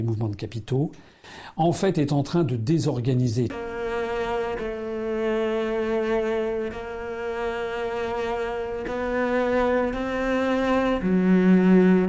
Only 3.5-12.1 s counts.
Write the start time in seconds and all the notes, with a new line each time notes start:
3.50 A#3
4.58 A3
6.71 A#3
8.87 B3
9.93 C4
11.01 F#3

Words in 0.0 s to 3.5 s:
mouvements de capitaux, en fait est en train de désorganiser